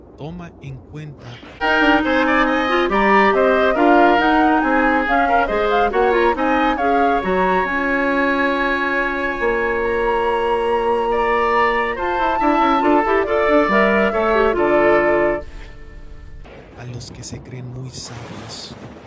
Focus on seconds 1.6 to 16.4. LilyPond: <<
  \new Staff \with { instrumentName = "flute" } { \time 4/4 \tempo 4 = 139 g''4 gis''2 ais''4 | dis''4 f''4 fis''4 gis''4 | f''4 dis''8 f''8 fis''8 ais''8 gis''4 | f''4 ais''4 gis''2~ |
gis''2. ais''4~ | ais''1 | a''2. d''4 | e''2 d''2 | }
  \new Staff \with { instrumentName = "oboe" } { \time 4/4 ais'4 c''8 d''8 dis''4 d''4 | c''4 ais'2 gis'4~ | gis'8 ais'8 c''4 cis''4 dis''4 | cis''1~ |
cis''1~ | cis''2 d''2 | c''4 e''4 a'4 d''4~ | d''4 cis''4 a'2 | }
  \new Staff \with { instrumentName = "clarinet" } { \time 4/4 dis'2~ dis'8 f'8 g'4~ | g'4 f'4 dis'2 | cis'4 gis'4 fis'8 f'8 dis'4 | gis'4 fis'4 f'2~ |
f'1~ | f'1~ | f'4 e'4 f'8 g'8 a'4 | ais'4 a'8 g'8 f'2 | }
  \new Staff \with { instrumentName = "bassoon" } { \time 4/4 dis'8 d'8 c'2 g4 | c'4 d'4 dis'4 c'4 | cis'4 gis4 ais4 c'4 | cis'4 fis4 cis'2~ |
cis'2 ais2~ | ais1 | f'8 e'8 d'8 cis'8 d'8 e'8 f'8 d'8 | g4 a4 d2 | }
>>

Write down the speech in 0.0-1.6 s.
toma en cuenta